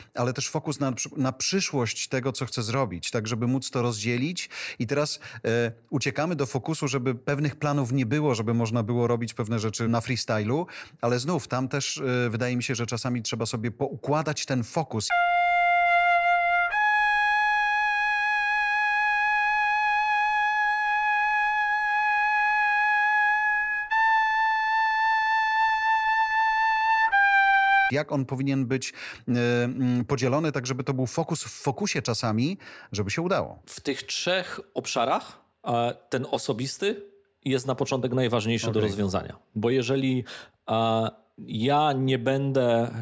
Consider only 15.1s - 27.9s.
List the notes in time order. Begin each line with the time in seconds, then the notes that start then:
15.10 F5
16.70 G#5
23.90 A5
27.11 G5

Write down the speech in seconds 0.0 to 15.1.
ale też fokus na, na przyszłość tego, co chcę zrobić, tak żeby móc to rozdzielić. I teraz e, uciekamy do fokusu, żeby pewnych planów nie było, żeby można było robić pewne rzeczy na freestylu, ale znów tam też e, wydaje mi się, że czasami trzeba sobie poukładać ten fokus,